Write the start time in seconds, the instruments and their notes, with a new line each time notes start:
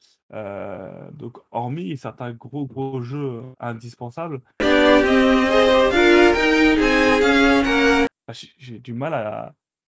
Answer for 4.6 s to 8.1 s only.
4.60 cello B3, viola D4, violin G4 D5
5.03 cello C4, viola C4, violin D#5
5.49 viola G#4, violin C5
5.73 viola G4
5.90 cello D4, viola F4, violin A#4 F5
6.33 cello D#4, viola D#4, violin G5
6.76 cello C4, violin G#4 G#5
7.21 cello C#4, viola C#4, violin F5
7.63 cello A#3, violin A#4 F#5